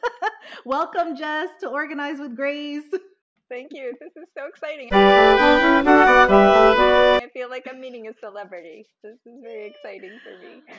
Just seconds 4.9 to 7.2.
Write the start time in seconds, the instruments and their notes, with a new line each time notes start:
4.90 bassoon G3, saxophone G4, oboe B4, clarinet D5
5.15 bassoon A3
5.35 bassoon B3, saxophone D4, clarinet G5
5.58 bassoon C#4, saxophone E4
5.82 bassoon D4, saxophone F#4, oboe A4, clarinet F#5
6.05 bassoon B3, oboe D5
6.27 bassoon G3, saxophone G4, oboe B4, clarinet E5
6.52 bassoon A3
6.74 bassoon B3, saxophone F#4, clarinet D5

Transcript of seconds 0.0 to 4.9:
Welcome, Jess, to Organize with Grace. Thank you. This is so exciting.